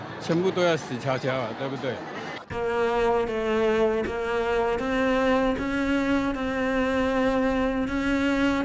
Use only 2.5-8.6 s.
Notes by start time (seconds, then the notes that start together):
2.50 A#3
3.27 A3
4.06 A#3
4.79 C4
5.58 C#4
6.34 C4
7.87 C#4